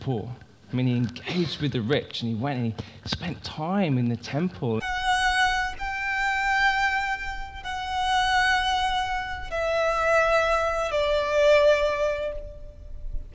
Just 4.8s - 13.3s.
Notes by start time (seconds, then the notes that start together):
4.80 F#5
5.78 G5
7.63 F#5
9.50 E5
10.91 D5